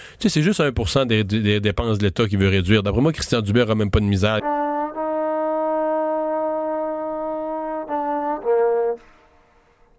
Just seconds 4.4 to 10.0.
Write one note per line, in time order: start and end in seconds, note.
4.40 4.94 D4
4.94 7.87 D#4
7.87 8.41 D4
8.42 8.96 A#3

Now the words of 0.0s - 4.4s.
Tu sais, c'est juste 1 des, des, dépenses de l'État qui veut réduire. D'après moi, Christian Dubé n'aura même pas de misère.